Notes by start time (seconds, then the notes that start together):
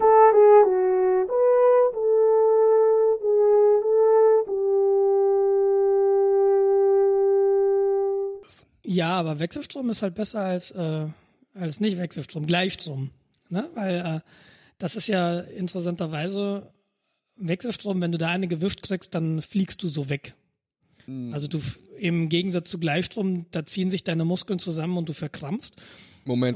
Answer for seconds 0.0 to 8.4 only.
0.00 A4
0.32 G#4
0.64 F#4
1.29 B4
1.93 A4
3.20 G#4
3.81 A4
4.47 G4